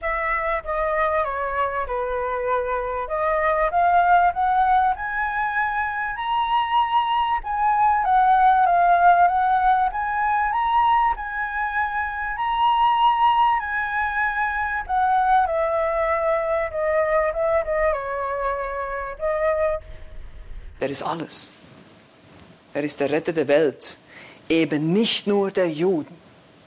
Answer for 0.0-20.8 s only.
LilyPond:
\new Staff \with { instrumentName = "flute" } { \time 4/4 \tempo 4 = 97 e''4 dis''4 cis''4 b'4~ | b'4 dis''4 f''4 fis''4 | gis''2 ais''2 | gis''4 fis''4 f''4 fis''4 |
gis''4 ais''4 gis''2 | ais''2 gis''2 | fis''4 e''2 dis''4 | e''8 dis''8 cis''2 dis''4 | }